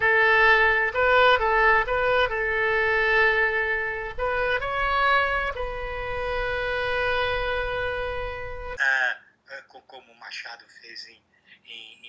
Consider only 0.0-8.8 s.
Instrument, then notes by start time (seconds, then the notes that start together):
oboe
0.00 A4
0.94 B4
1.39 A4
1.86 B4
2.29 A4
4.17 B4
4.60 C#5
5.55 B4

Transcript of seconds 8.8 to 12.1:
ah, ah, co- como Machado fez em, em,